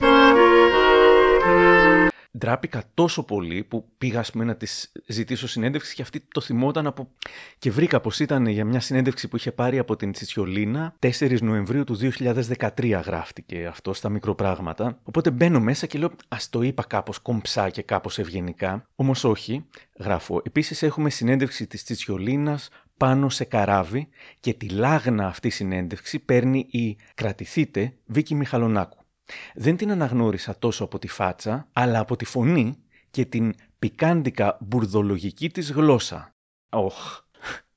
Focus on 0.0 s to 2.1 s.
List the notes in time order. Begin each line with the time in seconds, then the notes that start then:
0.01 A#3 C#4 C5 C#5
0.34 F4 A#4
0.70 D#3 F#4 C5
1.41 F3 F4 A4
1.77 D#4